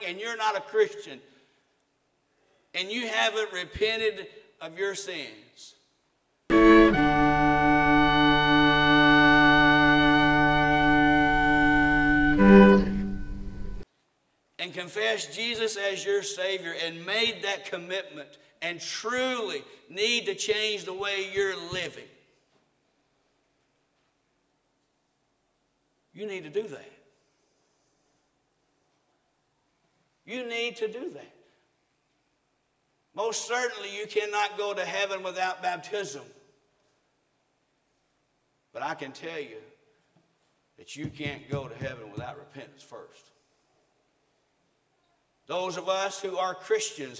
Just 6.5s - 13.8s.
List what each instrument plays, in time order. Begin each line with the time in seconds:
6.50 cello A3, viola E4, horn A4, oboe C#5
6.91 cello D3, viola D4, oboe F#5
12.37 cello G3, horn G4, oboe B4